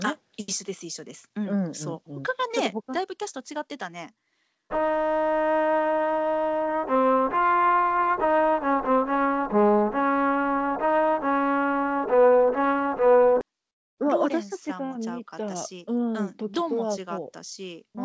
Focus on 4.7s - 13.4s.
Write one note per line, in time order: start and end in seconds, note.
4.71 6.87 D#4
6.87 7.31 C4
7.31 8.18 F4
8.20 8.61 D#4
8.61 8.83 C#4
8.84 9.06 C4
9.06 9.49 C#4
9.51 9.92 G#3
9.92 10.79 C#4
10.80 11.21 D#4
11.21 12.08 C#4
12.09 12.52 B3
12.53 12.96 C#4
12.97 13.41 B3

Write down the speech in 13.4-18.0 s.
私たちさんもちゃうが見かったし、うんドンも違ったし、うん。